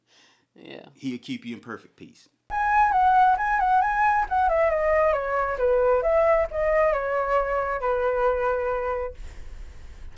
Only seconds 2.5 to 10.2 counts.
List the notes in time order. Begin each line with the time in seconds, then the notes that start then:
2.50 G#5
2.91 F#5
3.37 G#5
3.59 F#5
3.81 G#5
4.29 F#5
4.49 E5
4.70 D#5
5.12 C#5
5.58 B4
6.02 E5
6.51 D#5
6.93 C#5
7.80 B4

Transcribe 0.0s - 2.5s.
yeah, He'll keep you in perfect peace.